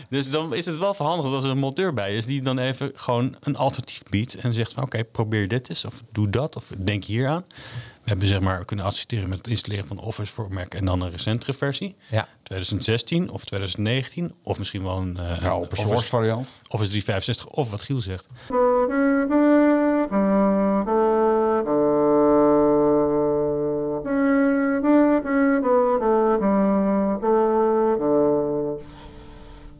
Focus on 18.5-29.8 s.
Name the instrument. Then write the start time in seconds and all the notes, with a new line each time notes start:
bassoon
18.50 B3
18.87 C#4
19.29 D4
20.10 G3
20.85 A3
21.64 D3
24.03 C#4
24.82 D4
25.23 C#4
25.61 B3
25.99 A3
26.39 G3
27.21 A3
27.97 D3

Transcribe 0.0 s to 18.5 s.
Dus dan is het wel verhandigd als er een monteur bij is die dan even gewoon een alternatief biedt en zegt van oké, probeer dit eens of doe dat of denk hier aan. We hebben zeg maar we kunnen assisteren met het installeren van Office voor Mac en dan een recentere versie. Ja. 2016 of 2019 of misschien wel een, eh, ja, open source variant. Office 365 of wat Giel zegt,